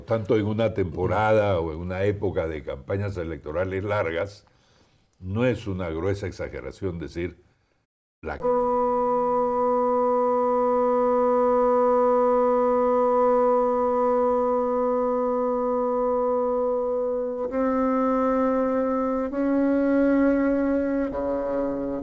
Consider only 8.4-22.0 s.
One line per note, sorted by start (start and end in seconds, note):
8.40 17.49 B3
17.49 19.30 C4
19.30 21.11 C#4
21.11 22.02 C#3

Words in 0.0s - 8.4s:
tanto, en una temporada o en una época de campañas electorales largas, no es una gruesa exageración decir la